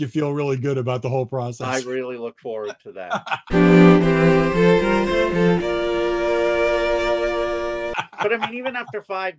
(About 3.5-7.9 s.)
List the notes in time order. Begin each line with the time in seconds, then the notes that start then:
3.50 F3 B3 D4 G4
3.99 E3 C4 G4 C5
4.52 F3 F4 A4
4.80 G3 A#4
5.04 A3 C5
5.32 F3 A4
5.60 A#3 A#4 D5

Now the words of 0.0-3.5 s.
you feel really good about the whole process. I really look forward to that.